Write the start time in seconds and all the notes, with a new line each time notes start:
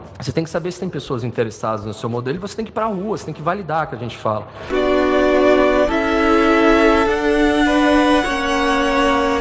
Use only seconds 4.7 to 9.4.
4.70 B3 D4 F#4 D5
5.87 C#4 E4 A4 E5
7.06 D4 F#5
7.65 B4
8.24 A#3 C#4 C#5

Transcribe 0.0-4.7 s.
você tem que saber se tem pessoas interessadas no seu modelo e você tem que ir para a rua, você tem que validar, que a gente fala.